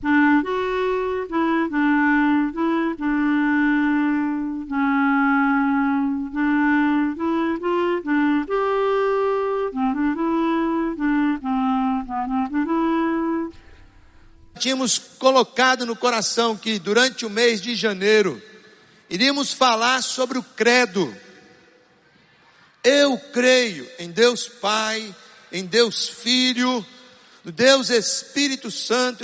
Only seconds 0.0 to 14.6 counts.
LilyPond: \new Staff \with { instrumentName = "clarinet" } { \time 4/4 \tempo 4 = 142 d'4 fis'2 e'4 | d'2 e'4 d'4~ | d'2. cis'4~ | cis'2. d'4~ |
d'4 e'4 f'4 d'4 | g'2. c'8 d'8 | e'2 d'4 c'4~ | c'8 b8 c'8 d'8 e'2 | }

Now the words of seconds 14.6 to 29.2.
tínhamos colocado no coração que durante o mês de janeiro iríamos falar sobre o credo. Eu creio em Deus Pai, em Deus Filho, Deus Espírito Santo,